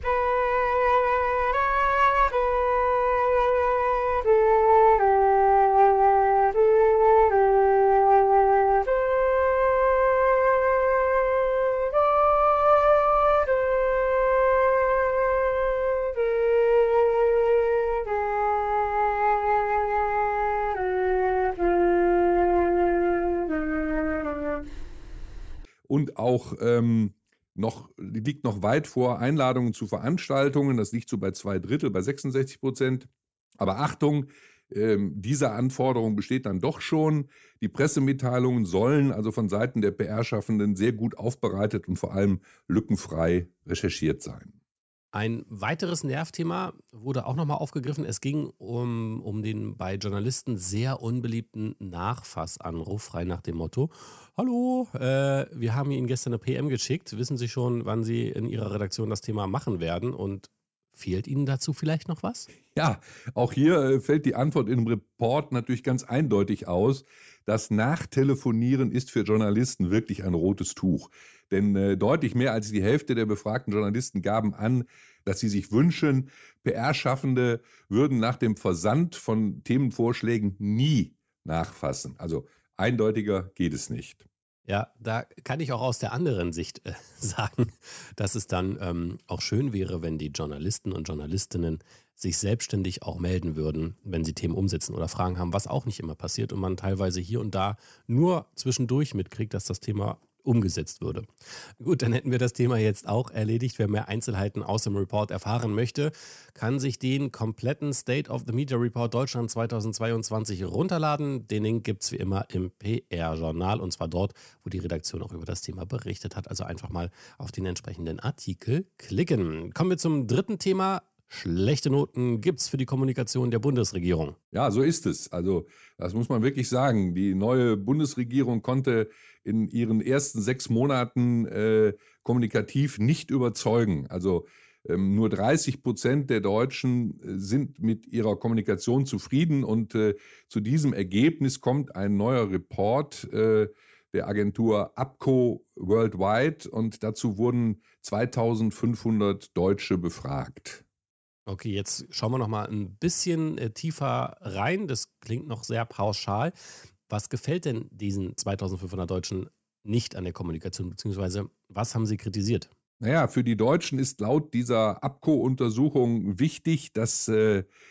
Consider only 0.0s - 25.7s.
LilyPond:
\new Staff \with { instrumentName = "flute" } { \time 4/4 \tempo 4 = 78 b'2 cis''4 b'4~ | b'4. a'4 g'4.~ | g'8 a'4 g'2 c''8~ | c''2.~ c''8 d''8~ |
d''4. c''2~ c''8~ | c''4 ais'2~ ais'8 gis'8~ | gis'2. fis'4 | f'2~ f'8 dis'4 d'8 | }